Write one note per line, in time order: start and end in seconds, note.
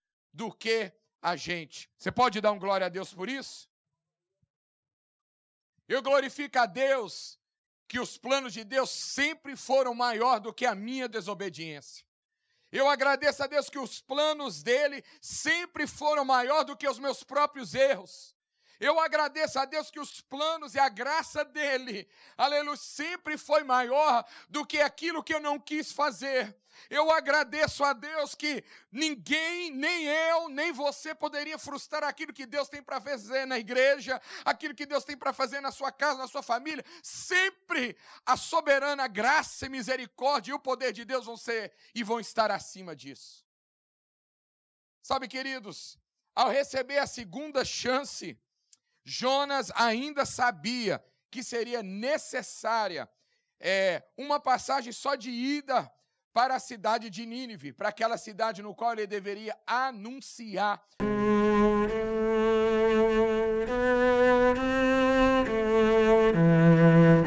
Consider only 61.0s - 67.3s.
61.00 61.88 G#3
61.88 63.67 A3
63.67 64.56 B3
64.56 65.46 C4
65.46 66.33 A3
66.33 67.23 E3